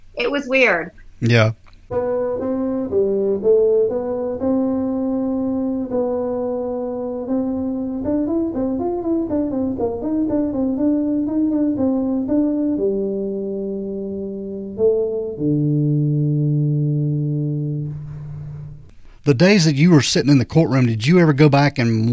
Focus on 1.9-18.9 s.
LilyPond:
\new Staff \with { instrumentName = "tuba" } { \time 4/4 \tempo 4 = 120 b4 c'4 g4 a4 | b4 c'2. | b2~ b8. c'4~ c'16~ | c'16 d'8 e'8 c'8 f'8 e'8 d'8 c'8 ais16~ |
ais16 dis'8 d'8 c'8 d'4 dis'8 d'8 c'16~ | c'8. d'4 g2~ g16~ | g4.~ g16 a4~ a16 d4~ | d1 | }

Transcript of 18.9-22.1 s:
The days that you were sitting in the courtroom, did you ever go back and